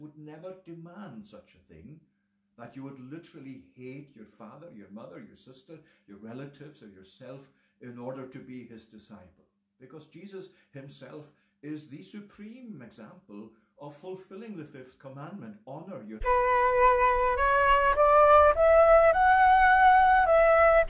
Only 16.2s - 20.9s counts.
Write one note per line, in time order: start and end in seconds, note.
16.24 17.36 B4
17.36 17.94 C#5
17.95 18.54 D5
18.55 19.13 E5
19.13 20.25 F#5
20.25 20.84 E5